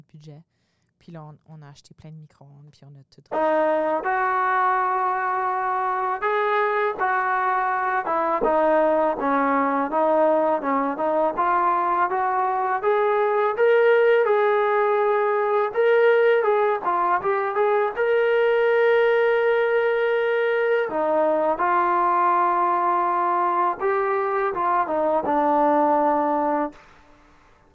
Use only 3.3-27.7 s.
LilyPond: \new Staff \with { instrumentName = "trombone" } { \time 4/4 \tempo 4 = 82 dis'4 fis'2. | gis'4 fis'4. e'8 dis'4 | cis'4 dis'4 cis'8 dis'8 f'4 | fis'4 gis'4 ais'4 gis'4~ |
gis'4 ais'4 gis'8 f'8 g'8 gis'8 | ais'1 | dis'4 f'2. | g'4 f'8 dis'8 d'2 | }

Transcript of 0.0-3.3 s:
budget. Puis là, on, a acheté plein de micro-ondes, puis on a tout